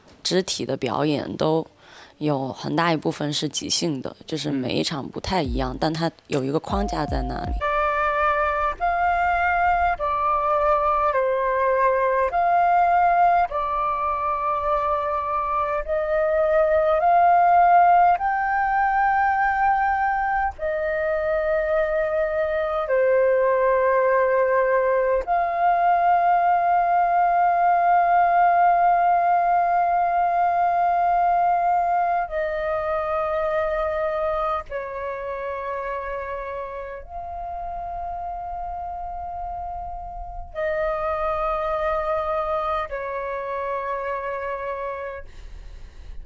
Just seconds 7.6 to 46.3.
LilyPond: \new Staff \with { instrumentName = "flute" } { \time 4/4 \tempo 4 = 51 d''4 f''4 d''4 c''4 | f''4 d''2 dis''4 | f''4 g''2 dis''4~ | dis''4 c''2 f''4~ |
f''1~ | f''4 dis''2 cis''4~ | cis''4 f''2. | dis''2 cis''2 | }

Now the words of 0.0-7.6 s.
肢体的表演都。有很大一部分是即兴的，就是每一场不太一样，但它有一个框架在那里。